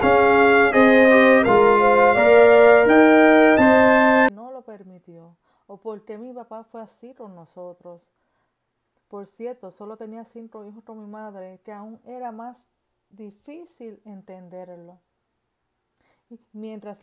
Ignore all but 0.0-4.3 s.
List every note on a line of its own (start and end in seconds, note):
0.00 0.71 C#4
0.00 0.74 C#4
0.00 0.71 G#4
0.00 0.72 F5
0.71 1.45 C4
0.71 1.07 G#4
0.71 1.42 C5
0.71 1.44 D#5
1.10 1.45 G4
1.42 2.15 G#3
1.42 2.16 F4
1.42 1.78 A#4
1.42 2.87 F5
1.79 2.14 C5
2.14 2.85 A#3
2.14 3.59 A#4
2.14 2.85 D5
2.85 3.56 D#4
2.85 4.28 D#5
2.85 3.57 G5
3.57 4.28 C4
3.57 4.28 C5
3.57 4.28 A5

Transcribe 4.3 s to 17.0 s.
no lo permitió o porque mi papá fue así con nosotros. Por cierto, solo tenía cinco hijos con mi madre, que aún era más difícil entenderlo. Y mientras